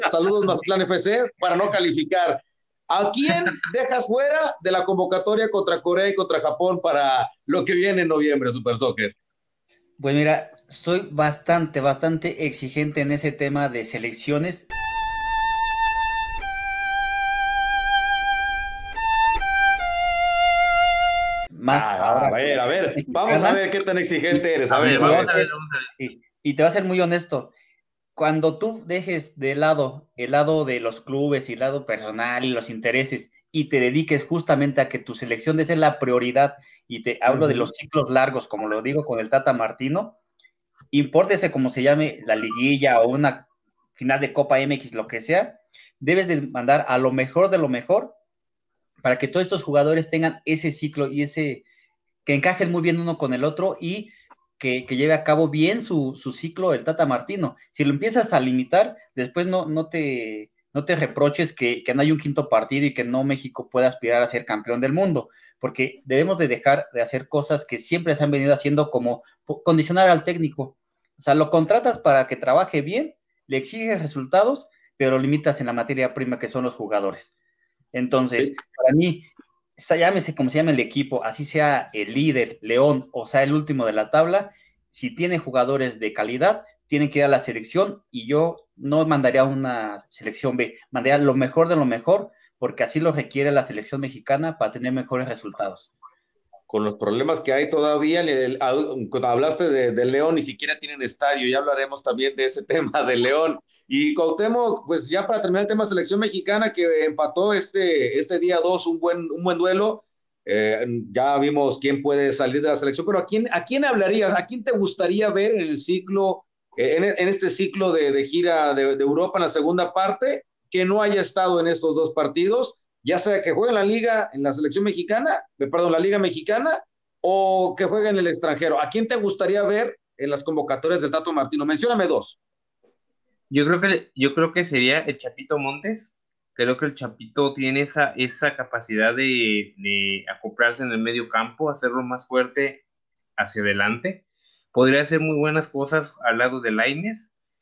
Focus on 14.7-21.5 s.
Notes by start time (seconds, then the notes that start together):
14.70 A5
16.41 G5
18.95 A5
19.39 G5
19.79 F5